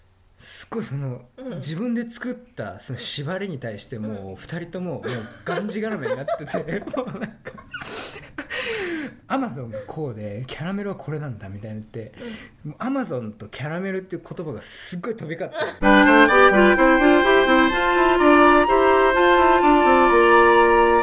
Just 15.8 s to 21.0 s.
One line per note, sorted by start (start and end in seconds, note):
15.81 16.05 G3
15.81 16.29 D4
15.81 16.05 B4
15.81 17.68 G5
16.05 16.28 A3
16.05 16.27 C5
16.27 16.50 B3
16.27 16.53 G4
16.27 16.51 D5
16.50 16.74 G3
16.50 16.76 F4
16.50 16.76 B4
16.76 16.98 C4
16.76 16.99 E4
16.76 18.18 C5
16.98 17.22 D4
16.98 17.23 F4
17.23 17.46 E4
17.23 17.46 G4
17.46 17.70 C4
17.46 17.70 E4
17.68 18.67 F4
17.68 17.95 F4
17.68 18.16 A5
17.95 18.19 E4
18.17 18.67 D4
18.17 18.66 D5
18.17 19.12 A#5
18.67 19.15 E4
18.67 19.13 G4
18.67 19.62 C5
19.13 21.03 F4
19.13 19.36 F4
19.13 20.09 A5
19.36 19.60 E4
19.62 19.84 D4
19.62 21.03 D5
19.84 20.08 C4
20.09 21.03 A#3
20.09 21.03 A#5